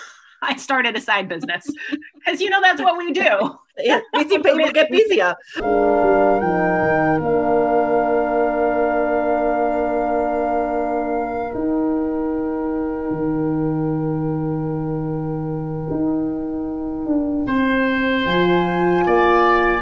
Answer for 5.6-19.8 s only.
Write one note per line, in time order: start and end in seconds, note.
5.60 6.01 G#3
5.60 6.42 D4
5.60 17.44 A#4
5.60 6.40 F5
6.02 6.41 G3
6.40 6.80 F3
6.40 7.21 D#4
6.40 7.19 G5
6.82 7.19 D#3
7.19 11.53 A#3
7.19 11.54 D4
7.19 11.53 F5
11.53 18.25 D#4
11.53 13.10 D#4
11.53 18.24 G5
13.10 15.87 D#3
15.90 17.06 D#4
17.06 17.45 D4
17.46 18.25 C4
17.46 19.04 C5
18.25 19.04 F3
18.25 19.81 F4
18.25 19.81 G#5
19.06 19.81 A#3
19.06 19.81 D5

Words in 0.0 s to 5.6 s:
I started a side business because you know that's what we do. Yeah, busy people get busier.